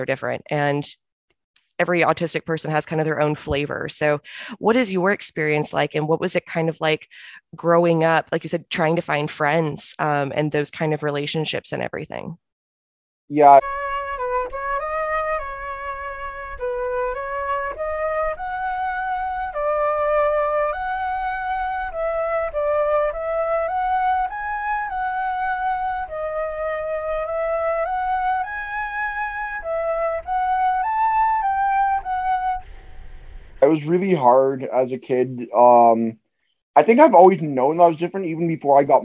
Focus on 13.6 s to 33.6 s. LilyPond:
\new Staff \with { instrumentName = "flute" } { \time 4/4 \tempo 4 = 101 cis''4 b'8 cis''8 dis''4 cis''4~ | cis''4 b'4 cis''4 dis''4 | fis''2 d''2 | fis''2 e''4 d''4 |
e''4 fis''4 gis''4 fis''4~ | fis''4 dis''2 e''4 | fis''4 gis''2 e''4 | fis''4 a''4 g''4 fis''4 | }